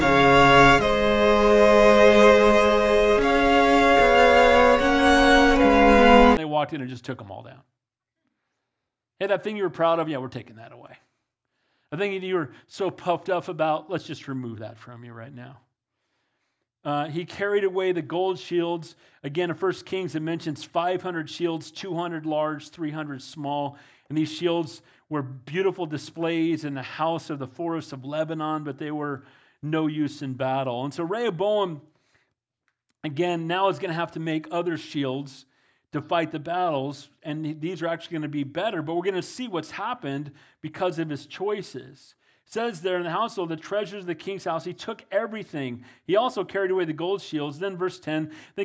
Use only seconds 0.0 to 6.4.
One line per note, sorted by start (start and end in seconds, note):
0.00 0.78 C#3
0.00 4.80 G#4
0.00 0.80 C#5
0.00 0.80 F5
0.78 3.17 G#3
0.78 3.21 C5
0.78 3.20 D#5
3.17 3.97 C#4
3.17 5.55 C#5
3.17 4.78 F5
3.99 4.79 B3
4.78 5.59 A#3
4.78 5.97 C#4
4.78 5.58 F#5
5.55 6.35 B4
5.55 6.37 F5
5.62 6.37 G#3
5.97 6.37 B3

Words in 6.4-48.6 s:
they walked in and just took them all down. Hey, that thing you were proud of, yeah, we're taking that away. Thing that you were so puffed up about, let's just remove that from you right now. Uh, he carried away the gold shields. Again, in 1 Kings, it mentions 500 shields, 200 large, 300 small. And these shields were beautiful displays in the house of the forest of Lebanon, but they were no use in battle. And so Rehoboam, again, now is going to have to make other shields to fight the battles, and these are actually going to be better, but we're going to see what's happened because of his choices. It says there in the household, the treasures of the king's house, he took everything. He also carried away the gold shields. Then, verse 10 the